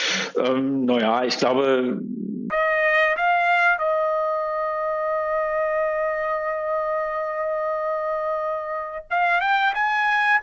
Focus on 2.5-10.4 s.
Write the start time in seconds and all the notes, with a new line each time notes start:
2.50 D#5
3.16 F5
3.78 D#5
9.10 F5
9.40 G5
9.74 G#5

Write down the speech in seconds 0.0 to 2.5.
Ähm, naja, ich glaube,